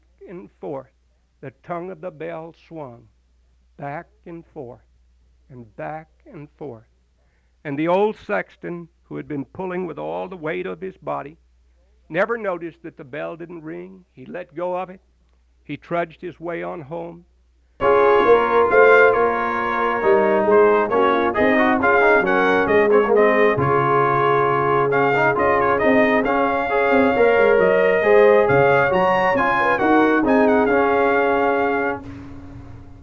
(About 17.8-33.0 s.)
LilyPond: <<
  \new Staff \with { instrumentName = "trumpet" } { \time 4/4 \tempo 4 = 135 cis''2 f''4 cis''4~ | cis''2 c''4 cis''4 | dis''4 f''4 fis''4 dis''8 cis''8 | dis''4 cis''2. |
f''4 dis''8 cis''8 dis''4 f''4~ | f''2 dis''2 | f''4 ais''4 gis''4 fis''4 | gis''8 fis''8 f''2. | }
  \new Staff \with { instrumentName = "horn" } { \time 4/4 gis'4 ais'4 c''4 ais'4~ | ais'2 gis'4 fis'8 f'8 | dis'4 gis'4 ais'4 gis'4~ | gis'1~ |
gis'1 | cis''2. c''4 | cis''2~ cis''8 b'8 ais'4 | gis'1 | }
  \new Staff \with { instrumentName = "trombone" } { \time 4/4 f'1~ | f'4 dis'2 cis'4 | gis'8 fis'8 f'8 dis'8 cis'4. c'16 ais16 | c'4 f'2. |
cis'8 dis'8 f'4 dis'4 cis'4 | gis'4 ais'2 gis'4~ | gis'4 fis'4 f'4 fis'4 | dis'4 cis'2. | }
  \new Staff \with { instrumentName = "tuba" } { \time 4/4 cis'4 ais4 a4 ais4~ | ais4 g4 gis4 ais4 | c'4 cis'4 fis4 gis4~ | gis4 cis2.~ |
cis4 cis'4 c'4 cis'4~ | cis'8 c'8 ais8 gis8 fis4 gis4 | cis4 fis4 cis'4 dis'4 | c'4 cis'2. | }
>>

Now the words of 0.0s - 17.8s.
and forth, the tongue of the bell swung. Back and forth, and back and forth. And the old sexton who had been pulling with all the weight of his body, never noticed that the bell didn't ring. He let go of it. He trudged his way on home.